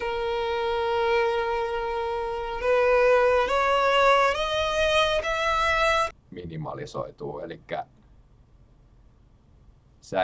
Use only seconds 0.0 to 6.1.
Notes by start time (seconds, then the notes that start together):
0.00 A#4
2.61 B4
3.47 C#5
4.34 D#5
5.23 E5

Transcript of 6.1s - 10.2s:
minimalisoituu. Eli sä